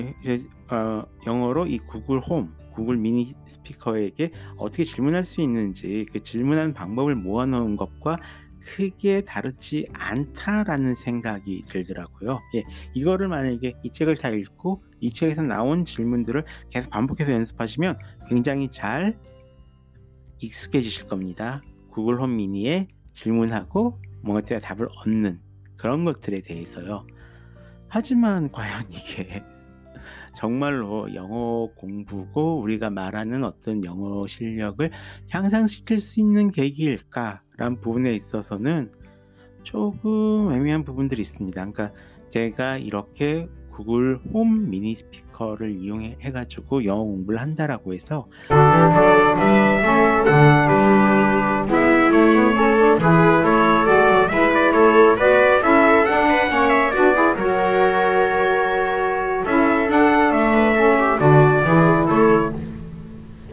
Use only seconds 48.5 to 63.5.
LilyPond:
<<
  \new Staff \with { instrumentName = "trumpet" } { \time 4/4 \tempo 4 = 137 a'4 d''4 e''2 | fis''4 b'2~ b'16 e''8.~ | e''16 cis''2 b'4 cis''8.~ | cis''16 d''4 e''8 d''8 cis''4 d''8.~ |
d''16 e''4 fis''4. e''8 d''8.~ | d''16 cis''2.~ cis''8.~ | cis''4 e''4 fis''4 e''4~ | e''4 d''2 cis''4 | }
  \new Staff \with { instrumentName = "viola" } { \time 4/4 fis'8 g'8 a'4 b'4 a'4~ | a'4 g'2~ g'16 e'8.~ | e'4~ e'16 a'4 gis'4 a'8.~ | a'4~ a'16 b'4 a'4 b'8.~ |
b'16 a'4. b'8 cis''4 fis'8 gis'16~ | gis'16 ais'2.~ ais'8.~ | ais'4 a'2~ a'8 b'8 | a'8 g'8 fis'4 gis'4 a'4 | }
  \new Staff \with { instrumentName = "saxophone" } { \time 4/4 d'2. cis'4 | d'2.~ d'16 b8.~ | b16 a8 b8 cis'8 d'8 e'4.~ e'16~ | e'16 fis'4 e'2 fis'8.~ |
fis'16 e'4 d'4 cis'4 d'8 e'16~ | e'16 fis'2.~ fis'8.~ | fis'4 e'4 d'2 | cis'4 d'4 e'2 | }
  \new Staff \with { instrumentName = "double bass" } { \time 4/4 d8 e8 fis4 g4 a4 | d4 g2~ g16 gis8.~ | gis16 a2 e4 a8.~ | a16 gis8 fis8 gis4 a4 b8.~ |
b16 cis'4 d'4 ais4 b8.~ | b16 fis2.~ fis8.~ | fis4 cis'4 d'4 a4~ | a4 d4 e4 a4 | }
>>